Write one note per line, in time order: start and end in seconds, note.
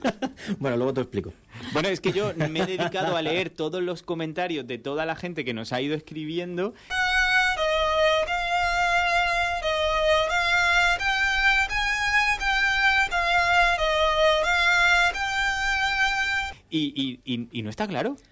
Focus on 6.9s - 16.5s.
6.90 7.56 F#5
7.56 8.25 D#5
8.27 9.61 F5
9.61 10.29 D#5
10.29 10.98 F5
10.99 11.68 G5
11.69 12.38 G#5
12.40 13.08 G5
13.11 13.77 F5
13.77 14.43 D#5
14.43 15.12 F5
15.14 16.51 G5